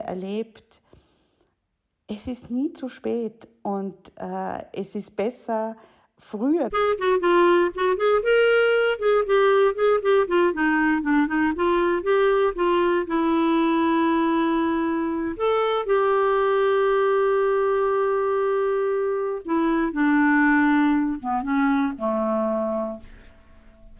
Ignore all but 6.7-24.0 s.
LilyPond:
\new Staff \with { instrumentName = "clarinet" } { \time 4/4 \tempo 4 = 118 gis'8 fis'8 f'4 fis'8 gis'8 ais'4~ | ais'8 gis'8 g'4 gis'8 g'8 f'8 dis'8~ | dis'8 d'8 dis'8 f'4 g'4 f'8~ | f'8 e'2.~ e'8~ |
e'4 a'4 g'2~ | g'1~ | g'4 e'4 d'2~ | d'8 b8 cis'4 a2 | }